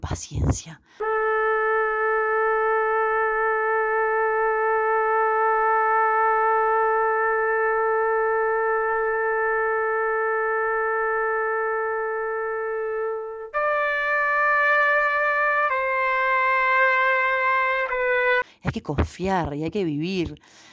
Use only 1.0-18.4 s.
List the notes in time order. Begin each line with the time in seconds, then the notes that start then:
1.00 A4
13.53 D5
15.69 C5
17.89 B4